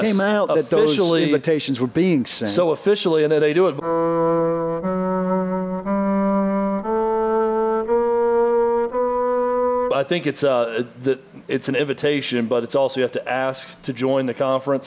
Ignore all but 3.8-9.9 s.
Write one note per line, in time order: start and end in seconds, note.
3.80 4.81 E3
4.81 5.83 F#3
5.84 6.82 G3
6.82 7.84 A3
7.87 8.88 A#3
8.91 9.91 B3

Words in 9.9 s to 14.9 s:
I think it's uh, that it's an invitation, but it's also you have to ask to join the conference.